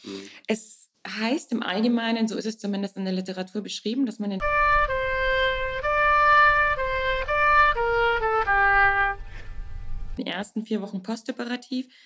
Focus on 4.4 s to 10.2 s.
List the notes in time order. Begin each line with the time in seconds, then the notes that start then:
4.40 D5
4.88 C5
5.82 D5
6.76 C5
7.27 D5
7.75 A#4
8.20 A4
8.46 G4